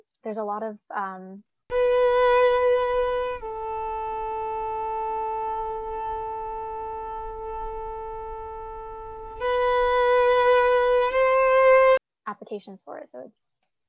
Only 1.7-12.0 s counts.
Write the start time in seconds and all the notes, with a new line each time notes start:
1.70 B4
3.40 A4
9.40 B4
11.11 C5